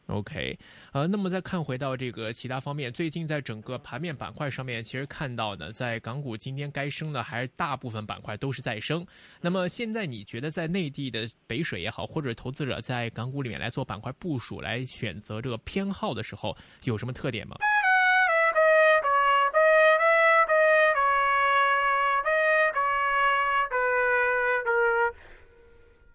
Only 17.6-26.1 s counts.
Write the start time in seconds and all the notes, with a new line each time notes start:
17.60 G#5
17.82 F#5
18.28 E5
18.54 D#5
19.03 C#5
19.53 D#5
19.98 E5
20.48 D#5
20.94 C#5
22.24 D#5
22.74 C#5
23.70 B4
24.65 A#4